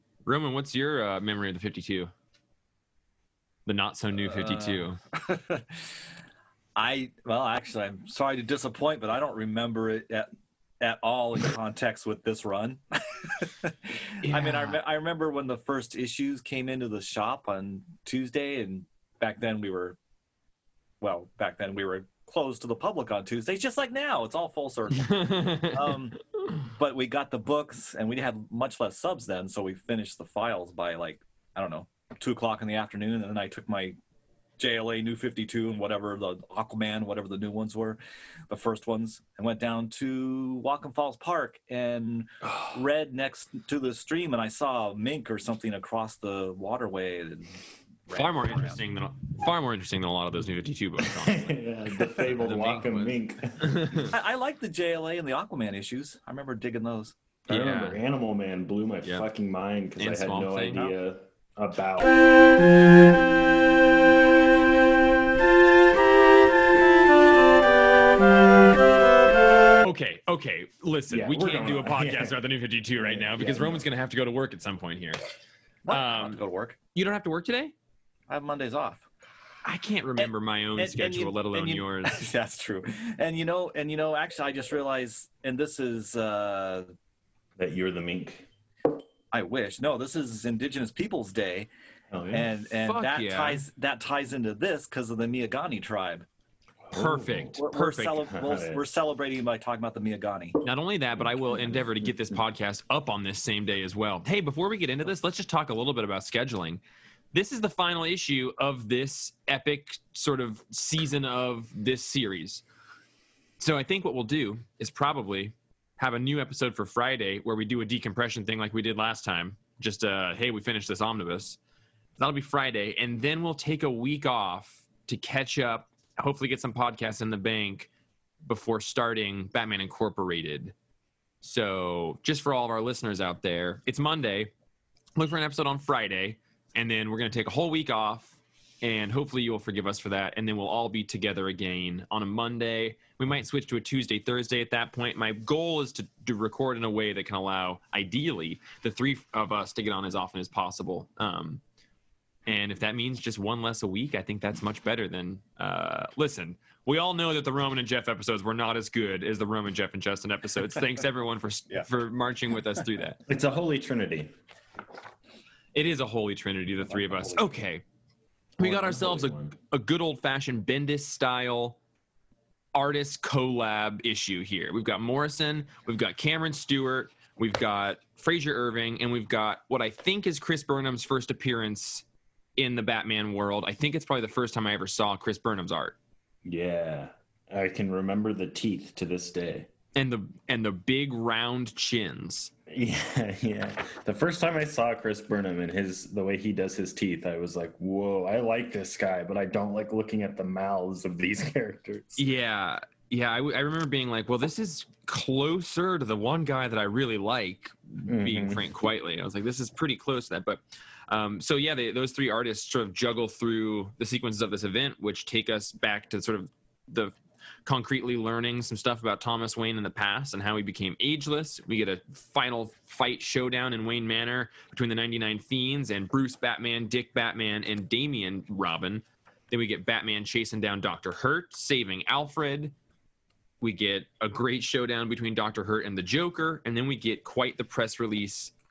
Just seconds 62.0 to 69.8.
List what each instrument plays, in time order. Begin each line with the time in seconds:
62.00 cello C4, viola E4, clarinet C5 G5
62.57 cello F3, viola F4, clarinet G#5
63.11 cello C4, viola E4, clarinet G5
65.38 viola F4, cello F4, clarinet A5
65.94 cello E4, viola G4, clarinet A#5
66.48 cello F4, viola F4, clarinet A5
66.80 cello E4
67.07 cello D4, clarinet D5
67.35 cello C4
67.61 cello B3, viola G4, clarinet G5
68.17 cello G3, clarinet C5 F5
68.48 clarinet B4
68.73 cello C4, clarinet C5 E5
69.00 cello B3
69.31 cello A3, viola A4, clarinet F5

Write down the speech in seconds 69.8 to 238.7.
Okay, okay. Listen, Yeah, we can't do a podcast Yeah. about the new 52 right Yeah, now because yeah, Roman's going to have to go to work at some point here. What? I have Um, to go to work. You don't have to work today? I have Mondays off. I can't remember my own and- and schedule, you- let alone you- yours. That's true. And you know, and you know, actually, I just realized, and this is, uh, that you're the mink. I wish. No, this is Indigenous Peoples Day, Oh yeah. and and Fuck that yeah. ties that ties into this because of the Miagani tribe. Perfect. We're, we're, Perfect. cele- we're, we're celebrating by talking about the Miagani. Not only that, but I will endeavor to get this podcast up on this same day as well. Hey, before we get into this, let's just talk a little bit about scheduling. This is the final issue of this epic sort of season of this series. So I think what we'll do is probably have a new episode for Friday where we do a decompression thing like we did last time. Just uh, hey, we finished this omnibus. That'll be Friday, and then we'll take a week off to catch up. Hopefully, get some podcasts in the bank before starting Batman Incorporated. So, just for all of our listeners out there, it's Monday. Look for an episode on Friday, and then we're going to take a whole week off. And hopefully, you will forgive us for that. And then we'll all be together again on a Monday. We might switch to a Tuesday, Thursday at that point. My goal is to, to record in a way that can allow, ideally, the three of us to get on as often as possible. Um, and if that means just one less a week, I think that's much better than. Uh, listen, we all know that the Roman and Jeff episodes were not as good as the Roman, Jeff, and Justin episodes. Thanks everyone for Yeah. for marching with us through that. It's a holy trinity. It is a holy trinity, the three of us. Okay, we got ourselves a, a good old fashioned Bendis style artist collab issue here. We've got Morrison, we've got Cameron Stewart, we've got Frazer Irving, and we've got what I think is Chris Burnham's first appearance in the Batman world. I think it's probably the first time I ever saw Chris Burnham's art. Yeah. I can remember the teeth to this day. And the and the big round chins. Yeah, yeah. The first time I saw Chris Burnham and his the way he does his teeth, I was like, "Whoa, I like this guy, but I don't like looking at the mouths of these characters." Yeah, yeah. I, w- I remember being like, well, this is closer to the one guy that I really like, being Mhm. Frank Quitely. I was like, this is pretty close to that. But um, so yeah, they, those three artists sort of juggle through the sequences of this event, which take us back to sort of the concretely learning some stuff about Thomas Wayne in the past and how he became ageless. We get a final fight showdown in Wayne Manor between the 99 Fiends and Bruce Batman, Dick Batman, and Damian Robin. Then we get Batman chasing down Dr. Hurt, saving Alfred. We get a great showdown between Dr. Hurt and the Joker. And then we get quite the press release